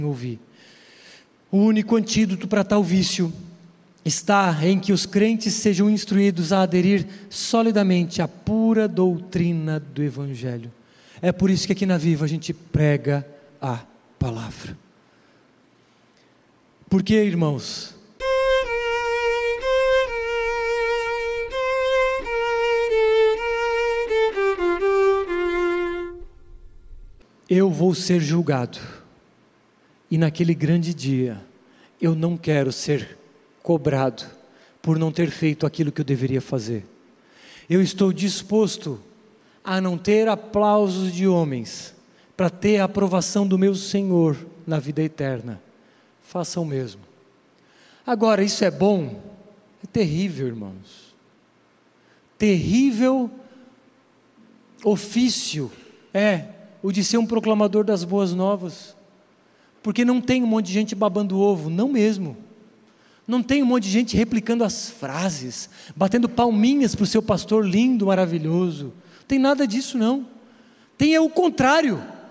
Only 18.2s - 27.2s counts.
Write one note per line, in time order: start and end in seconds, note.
18.20 18.64 C5
18.64 19.58 A#4
19.61 20.06 C5
20.06 21.48 A#4
21.50 22.21 C5
22.24 22.89 A#4
22.89 23.36 A4
23.36 24.07 A#4
24.08 24.32 A4
24.34 24.58 G4
24.58 24.79 F4
24.79 25.27 G4
25.27 26.21 F4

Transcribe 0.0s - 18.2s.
ouvir. O único antídoto para tal vício está em que os crentes sejam instruídos a aderir solidamente à pura doutrina do Evangelho. É por isso que aqui na Viva a gente prega a palavra. Porque, irmãos,